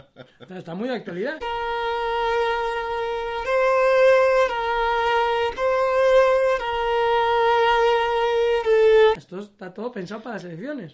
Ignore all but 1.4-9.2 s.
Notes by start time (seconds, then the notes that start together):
1.40 A#4
3.45 C5
4.48 A#4
5.56 C5
6.59 A#4
8.64 A4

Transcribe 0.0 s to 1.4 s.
Está muy de actualidad.